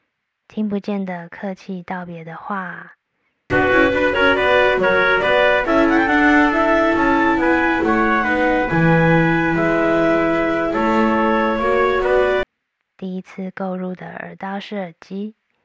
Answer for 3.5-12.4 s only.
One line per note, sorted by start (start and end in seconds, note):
3.50 3.69 B3
3.50 3.71 D4
3.50 3.94 F#4
3.50 4.13 B4
3.71 3.92 C#4
3.71 3.90 E4
3.90 4.13 D4
3.90 5.63 F#4
3.90 4.14 B4
4.13 4.36 C#4
4.13 4.36 A#4
4.13 4.34 C#5
4.34 4.77 B3
4.34 4.79 B4
4.34 4.78 D5
4.77 5.20 F#3
4.77 5.22 A#4
4.77 5.20 C#5
5.20 5.65 B3
5.20 5.65 B4
5.20 5.63 D5
5.65 6.05 C#4
5.65 6.08 E4
5.65 7.38 A4
5.65 5.88 E5
5.88 5.97 F#5
5.97 6.07 G5
6.05 6.92 D4
6.05 6.51 D4
6.05 6.50 F#5
6.52 8.23 E4
6.52 6.96 E5
6.95 7.37 C#4
6.95 7.39 A5
7.37 7.80 B3
7.37 7.84 B4
7.37 7.82 G#5
7.83 8.26 A3
7.83 8.23 C#5
7.83 8.69 F#5
8.23 8.69 B3
8.23 8.66 D#4
8.23 10.71 B4
8.69 9.55 E3
8.69 11.60 E4
8.69 9.55 G#5
9.55 10.74 G#3
9.55 10.74 E5
10.72 11.59 A3
10.72 11.58 A4
10.72 12.03 C#5
11.58 12.00 A#3
11.58 12.43 F#4
11.58 12.01 C#5
12.00 12.43 B3
12.00 12.43 B4
12.00 12.43 D5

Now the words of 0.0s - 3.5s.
听不见的客气道别的话，